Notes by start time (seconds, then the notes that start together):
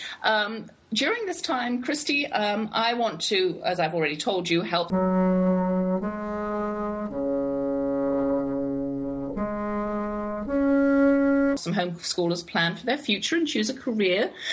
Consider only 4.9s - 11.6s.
4.90 F#3
6.00 G#3
7.09 C#3
9.35 G#3
10.46 C#4